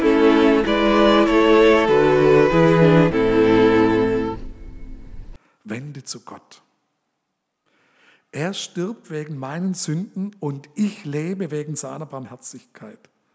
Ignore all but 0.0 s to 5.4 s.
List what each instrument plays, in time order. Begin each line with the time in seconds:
0.00 cello A3, viola C#4, violin E4 A4
0.64 cello G#3, viola E4, violin B4 D5
1.25 cello A3, violin A4 C#5
1.87 cello D3, viola F#4, violin B4
2.49 cello E3, viola E4, violin G#4
2.80 viola D4
3.10 cello A2, viola C4, violin E4 A4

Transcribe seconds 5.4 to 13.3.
wende zu Gott. Er stirbt wegen meinen Sünden und ich lebe wegen seiner Barmherzigkeit.